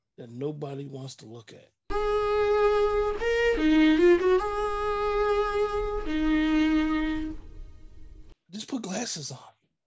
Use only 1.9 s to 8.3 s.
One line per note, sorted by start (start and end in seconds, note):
1.90 3.15 G#4
3.20 3.57 A#4
3.57 3.98 D#4
3.98 4.19 F4
4.19 4.39 F#4
4.39 6.05 G#4
6.06 7.31 D#4